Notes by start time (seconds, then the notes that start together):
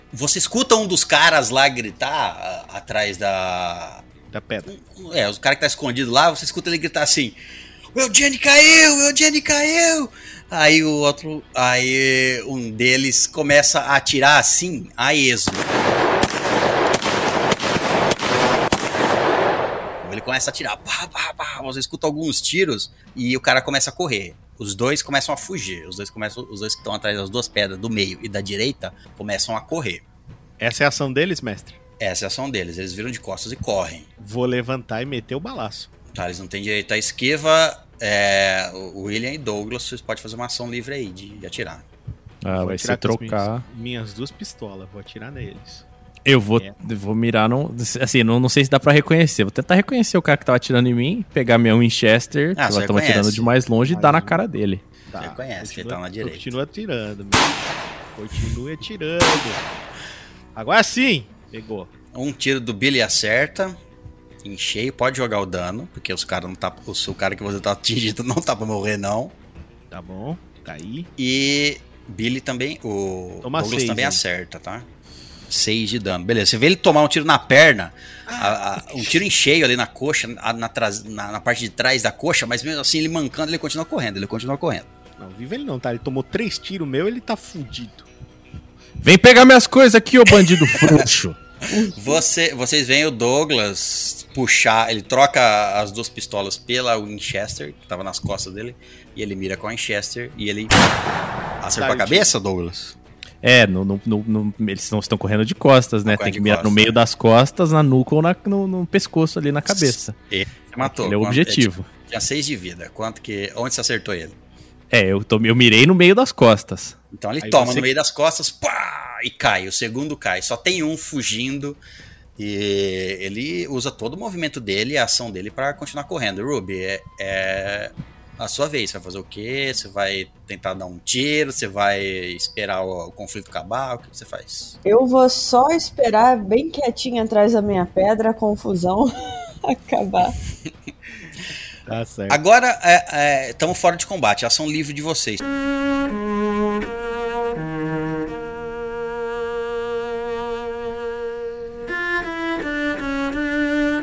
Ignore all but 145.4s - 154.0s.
145.40 C#4
146.09 G#3
146.84 A#3
147.56 D#3
148.27 A#3
151.88 F4
152.23 E4
152.62 D4
152.99 C#4
153.33 D4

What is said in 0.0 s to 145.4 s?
Você escuta um dos caras lá gritar atrás da. Da pedra. É, o cara que tá escondido lá, você escuta ele gritar assim: O Eugene caiu! O Eugene caiu! Aí o outro. Aí um deles começa a atirar assim, a esmo. Ele começa a atirar, pá, pá, pá, você escuta alguns tiros e o cara começa a correr. Os dois começam a fugir. Os dois começam, os dois que estão atrás das duas pedras do meio e da direita começam a correr. Essa é a ação deles, mestre? Essa é a ação deles. Eles viram de costas e correm. Vou levantar e meter o balaço. Tá, eles não têm direito à esquiva. É, o William e Douglas, vocês podem fazer uma ação livre aí de, de atirar. Ah, vai ser trocar. Minhas, minhas duas pistolas, vou atirar neles. Eu vou, é. vou mirar, não, assim, não, não sei se dá pra reconhecer. Vou tentar reconhecer o cara que tava atirando em mim, pegar minha Winchester, ah, que ela tava atirando de mais longe, e dar na cara dele. Tá, reconhece, continua, ele tá na direita. Continua atirando, Continue atirando. Agora sim, pegou. Um tiro do Billy acerta. Em cheio, pode jogar o dano, porque os cara não tá, o, cara que você tá atingindo não tá pra morrer, não. Tá bom, tá aí. E Billy também, o Toma Douglas seis, também hein? acerta, tá? 6 de dano. Beleza, você vê ele tomar um tiro na perna, a, a, um tiro em cheio ali na coxa, na, na, na, parte de trás da coxa, mas mesmo assim ele mancando, ele continua correndo, ele continua correndo. Não, vivo ele não, tá? Ele tomou três tiros meu, ele tá fudido. Vem pegar minhas coisas aqui, ô bandido frouxo. Você, vocês veem o Douglas puxar, ele troca as duas pistolas pela Winchester, que tava nas costas dele, e ele mira com a Winchester e ele acertou a cabeça, Douglas? É, no, no, no, eles não estão correndo de costas, né? Tem que mirar no meio das costas, na nuca ou na, no, no pescoço ali na cabeça. E matou. Ele é o objetivo. É, tinha seis de vida. Quanto que. Onde você acertou ele? É, eu, tô, eu mirei no meio das costas. Então ele Aí toma você... no meio das costas, pá, e cai. O segundo cai. Só tem um fugindo. E ele usa todo o movimento dele, a ação dele para continuar correndo. Ruby, é, é a sua vez. Você vai fazer o quê? Você vai tentar dar um tiro? Você vai esperar o, o conflito acabar? O que você faz? Eu vou só esperar bem quietinho atrás da minha pedra, a confusão acabar. Tá Agora estamos é, é, fora de combate, ação livre de vocês.